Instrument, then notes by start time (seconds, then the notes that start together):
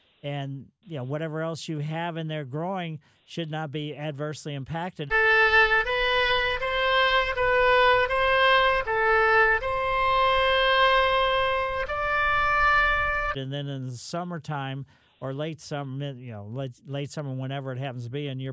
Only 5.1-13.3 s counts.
oboe
5.10 A4
5.85 B4
6.60 C5
7.35 B4
8.08 C5
8.85 A4
9.61 C5
11.87 D5